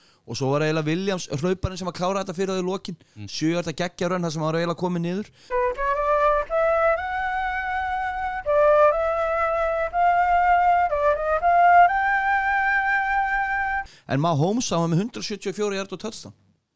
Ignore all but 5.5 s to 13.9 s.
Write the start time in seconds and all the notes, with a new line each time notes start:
5.50 B4
5.76 C#5
5.94 D5
6.49 E5
6.96 F#5
8.45 D5
8.91 E5
9.92 F5
10.90 D5
11.15 D#5
11.41 F5
11.87 G5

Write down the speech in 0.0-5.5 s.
Og svo var eiginlega Williams hlauparinn sem að klára þetta fyrir það í lokin. Mm. sjöjarta geggja raun þar sem hann var eiginlega komið niður.